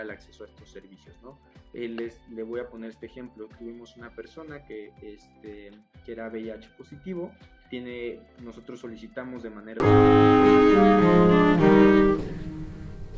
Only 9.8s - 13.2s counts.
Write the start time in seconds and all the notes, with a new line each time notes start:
9.80 G#2 C4 D#4 G#4
10.43 G#3
10.70 G3 A#3
10.99 F3 G#3
11.30 D4
11.56 D#3 G3 D#4 G4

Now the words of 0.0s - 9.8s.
al acceso a estos servicios, ¿no? Eh, les, le voy a poner este ejemplo. Tuvimos una persona que, este, que era VIH positivo, tiene, nosotros solicitamos de manera